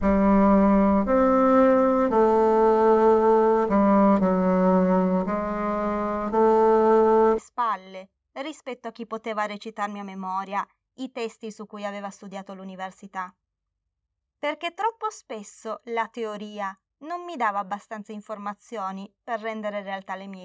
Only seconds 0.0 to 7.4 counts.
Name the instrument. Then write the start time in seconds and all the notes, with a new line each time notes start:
bassoon
0.01 G3
1.05 C4
2.10 A3
3.68 G3
4.20 F#3
5.26 G#3
6.31 A3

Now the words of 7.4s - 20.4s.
spalle rispetto a chi poteva recitarmi a memoria i testi su cui aveva studiato all'università. Perché troppo spesso la teoria non mi dava abbastanza informazioni per rendere realtà le mie